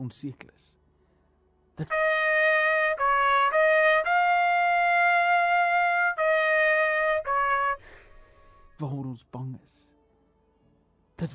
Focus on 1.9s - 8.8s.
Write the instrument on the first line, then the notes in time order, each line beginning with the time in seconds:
trumpet
1.90 D#5
2.98 C#5
3.51 D#5
4.04 F5
6.16 D#5
7.25 C#5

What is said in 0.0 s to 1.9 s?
onseker is. Dit